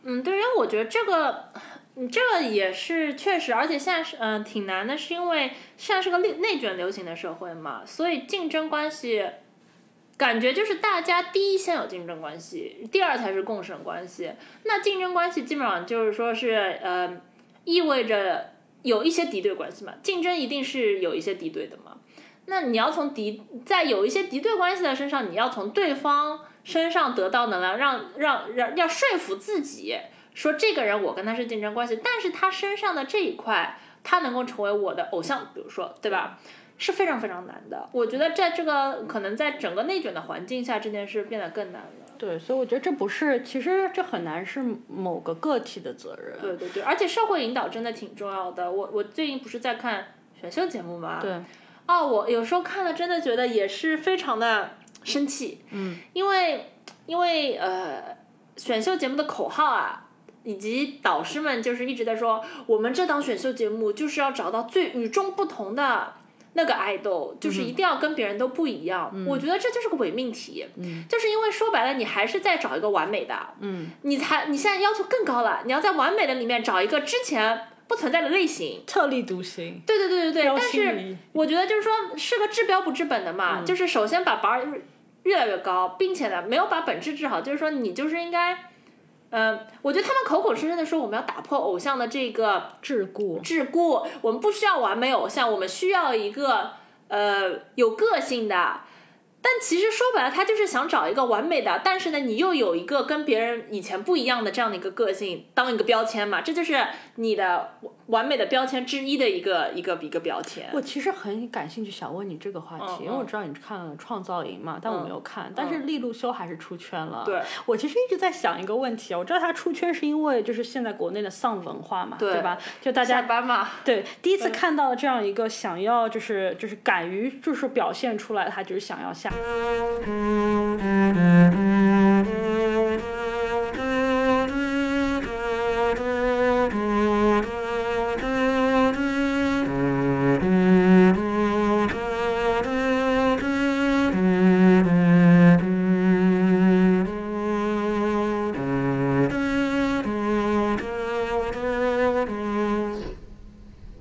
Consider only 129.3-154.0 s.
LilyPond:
\new Staff \with { instrumentName = "cello" } { \time 4/4 \tempo 4 = 81 ais4 gis4 g8 f8 g4 | a4 ais4 c'4 cis'4 | ais4 b4 gis4 ais4 | c'4 cis'4 cis4 fis4 |
gis4 ais4 c'4 cis'4 | fis4 f4 fis2 | gis2 cis4 cis'4 | gis4 ais4 b4 gis4 | }